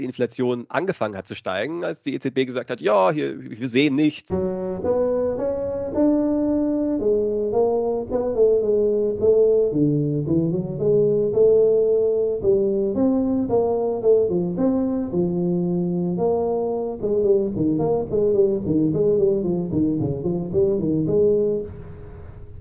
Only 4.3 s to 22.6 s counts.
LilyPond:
\new Staff \with { instrumentName = "tuba" } { \time 4/4 \tempo 4 = 111 fis4 b4 cis'4 d'4~ | d'4 gis4 ais4 b8 a8 | gis4 a4 d4 e8 fis8 | gis4 a2 g4 |
c'4 ais4 a8 f8 c'4 | f2 ais4. gis8 | g8 dis8 ais8 gis8 g8 dis8 gis8 g8 | f8 dis8 cis8 f8 g8 dis8 gis4 | }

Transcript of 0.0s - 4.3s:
Inflation angefangen hat zu steigen, als die EZB gesagt hat, ja, hier, wir sehen nichts,